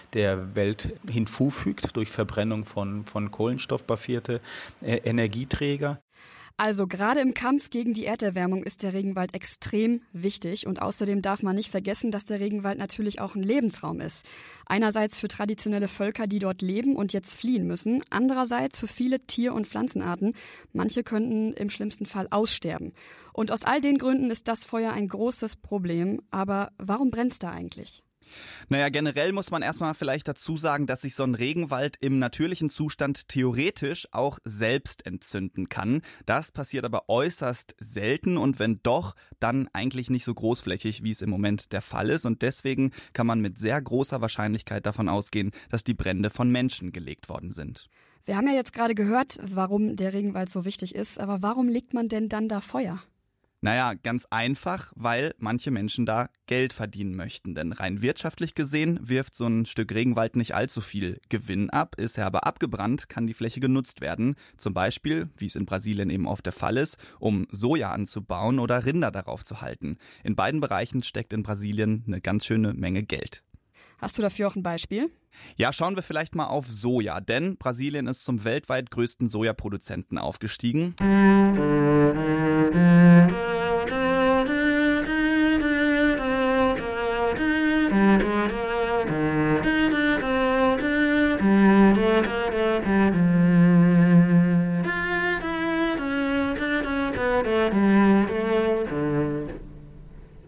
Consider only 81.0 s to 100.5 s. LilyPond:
\new Staff \with { instrumentName = "cello" } { \time 4/4 \tempo 4 = 104 g4 d4 dis4 f4 | ais4 c'4 d'4 dis'4 | d'4 c'4 ais4 dis'4 | g8 gis8 ais4 dis4 dis'8 d'8 |
c'4 d'4 g4 a8 ais8 | a8 g8 f2. | f'4 e'4 cis'4 d'8 cis'8 | b8 a8 g4 a4 d4 | }